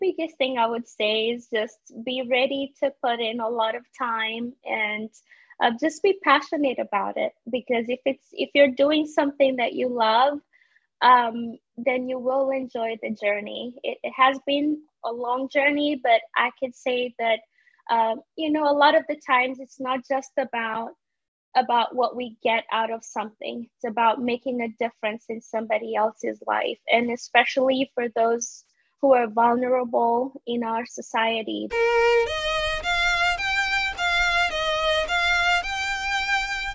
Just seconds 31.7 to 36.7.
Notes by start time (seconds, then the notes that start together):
31.71 A#4
32.26 D#5
32.82 F5
33.37 G5
33.97 F5
34.50 D#5
35.08 F5
35.62 G5